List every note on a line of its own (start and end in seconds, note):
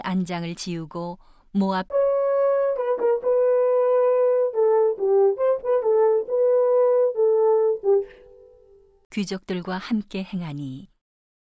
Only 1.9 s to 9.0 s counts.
1.90 2.76 C#5
2.76 2.98 B4
2.99 3.21 A#4
3.22 4.53 B4
4.53 4.97 A4
4.98 5.37 G4
5.37 5.58 C5
5.63 5.82 B4
5.82 6.26 A4
6.28 7.15 B4
7.15 7.80 A4
7.83 8.05 G4